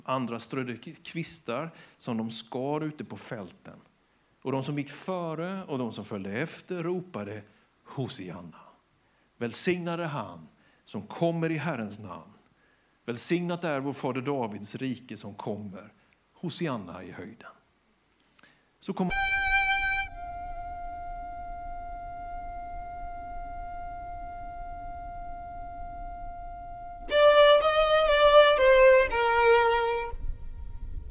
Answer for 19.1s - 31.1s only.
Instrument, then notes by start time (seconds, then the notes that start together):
violin
19.10 G5
20.07 F5
27.10 D5
27.61 D#5
28.08 D5
28.57 C5
29.10 A#4